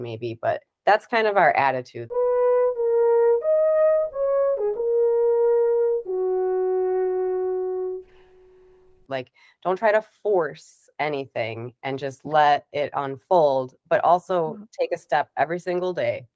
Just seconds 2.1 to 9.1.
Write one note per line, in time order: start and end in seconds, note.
2.10 2.75 B4
2.75 3.41 A#4
3.41 4.07 D#5
4.11 4.57 C#5
4.57 4.74 G#4
4.76 6.05 A#4
6.05 8.03 F#4